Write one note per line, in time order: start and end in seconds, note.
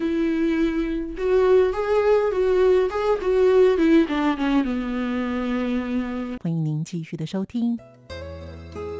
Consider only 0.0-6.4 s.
0.00 1.15 E4
1.17 1.73 F#4
1.73 2.31 G#4
2.31 2.89 F#4
2.90 3.19 G#4
3.21 3.77 F#4
3.77 4.06 E4
4.08 4.37 D4
4.37 4.64 C#4
4.64 6.38 B3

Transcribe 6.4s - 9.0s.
欢迎您继续的收听。